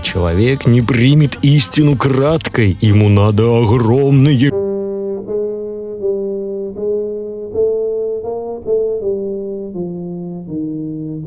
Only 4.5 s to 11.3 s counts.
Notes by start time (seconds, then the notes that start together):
4.50 G3
5.26 G#3
6.00 G3
6.76 G#3
7.53 A3
8.23 A#3
8.65 A3
9.00 G3
9.73 F3
10.47 D#3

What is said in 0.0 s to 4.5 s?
человек не примет истину краткой. Ему надо огромные